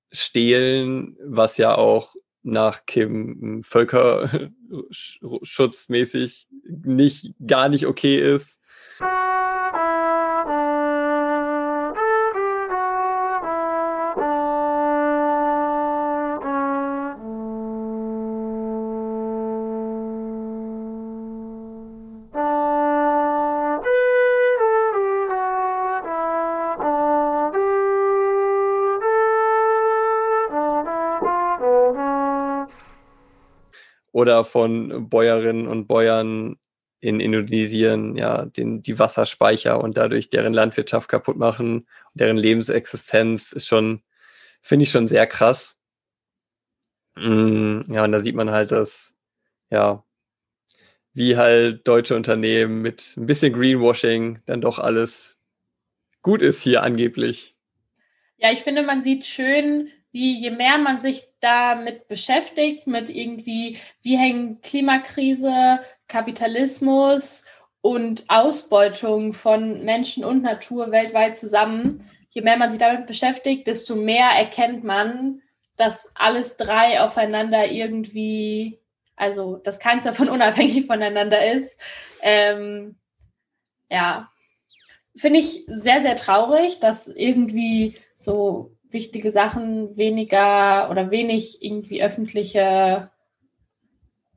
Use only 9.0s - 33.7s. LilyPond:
\new Staff \with { instrumentName = "trombone" } { \time 4/4 \tempo 4 = 81 fis'4 e'4 d'2 | a'8 g'8 fis'4 e'4 d'4~ | d'2 cis'4 a4~ | a1~ |
a2 d'2 | b'4 a'8 g'8 fis'4 e'4 | d'4 g'2 a'4~ | a'4 d'8 e'8 f'8 b8 cis'4 | }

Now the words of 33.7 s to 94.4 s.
Oder von Bäuerinnen und Bäuern in Indonesien ja den, die Wasserspeicher und dadurch deren Landwirtschaft kaputt machen deren Lebensexistenz ist schon, finde ich schon sehr krass. Mm, ja, und da sieht man halt, dass, ja, wie halt deutsche Unternehmen mit ein bisschen Greenwashing dann doch alles gut ist hier angeblich. Ja, ich finde, man sieht schön, wie je mehr man sich damit beschäftigt, mit irgendwie, wie hängen Klimakrise, Kapitalismus und Ausbeutung von Menschen und Natur weltweit zusammen. Je mehr man sich damit beschäftigt, desto mehr erkennt man, dass alles drei aufeinander irgendwie, also dass keins davon unabhängig voneinander ist. Ähm, ja, finde ich sehr, sehr traurig, dass irgendwie so wichtige Sachen weniger oder wenig irgendwie öffentliche